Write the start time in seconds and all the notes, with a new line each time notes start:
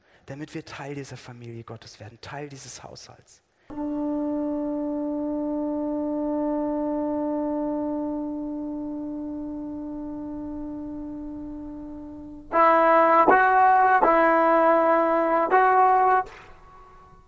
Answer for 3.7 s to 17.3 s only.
3.70 D4
12.52 E4
13.29 F#4
14.02 E4
15.50 F#4